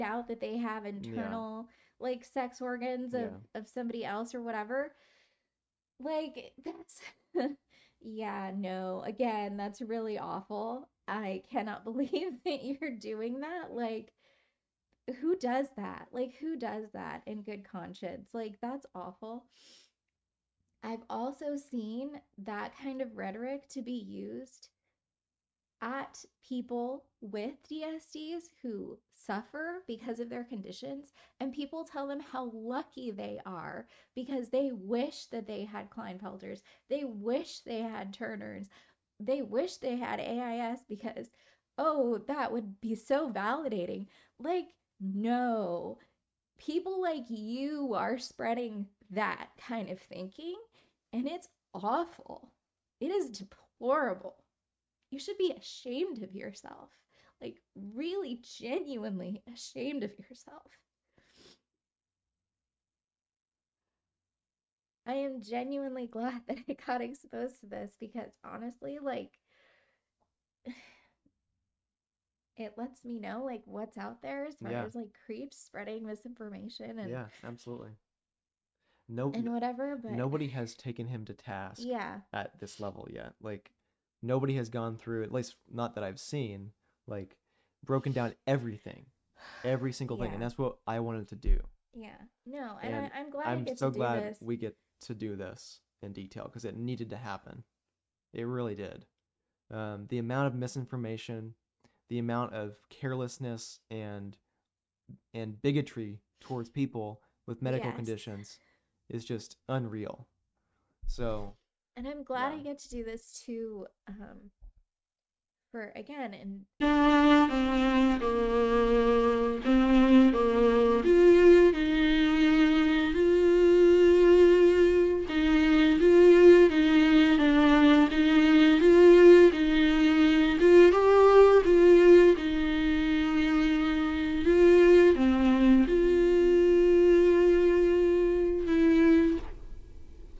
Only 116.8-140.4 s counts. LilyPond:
\new Staff \with { instrumentName = "viola" } { \time 4/4 \tempo 4 = 85 d'4 c'4 ais2 | c'4 ais4 f'4 dis'4~ | dis'4 f'2. | dis'4 f'4 dis'4 d'4 |
dis'4 f'4 dis'4. f'8 | g'4 f'4 dis'2~ | dis'4 f'4 c'4 f'4~ | f'2. e'4 | }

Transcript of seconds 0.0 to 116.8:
out that they have internal yeah. like sex organs of, yeah. of somebody else or whatever. Like that's yeah, no. Again, that's really awful. I cannot believe that you're doing that. Like, who does that? Like, who does that in good conscience? Like, that's awful. I've also seen that kind of rhetoric to be used at people with DSDs who suffer because of their conditions, and people tell them how lucky they are because they wish that they had Klinefelters, they wish they had Turners, they wish they had AIS because, oh, that would be so validating. Like, no, people like you are spreading that kind of thinking, and it's awful. It is deplorable you should be ashamed of yourself. Like, really, genuinely ashamed of yourself. I am genuinely glad that I got exposed to this because honestly, like, it lets me know like what's out there as far Yeah. as like creeps spreading misinformation and yeah, absolutely. No, and whatever. But nobody has taken him to task yeah, at this level yet. Like nobody has gone through, at least not that I've seen, like broken down everything, every single thing, and that's what I wanted to do. yeah, no, and, And I, I'm glad I'm get so to do glad this. we get to do this in detail because it needed to happen. It really did. Um, the amount of misinformation, the amount of carelessness and and bigotry towards people with medical Yes. conditions is just unreal. So And I'm glad I get to do this too, um, for again, and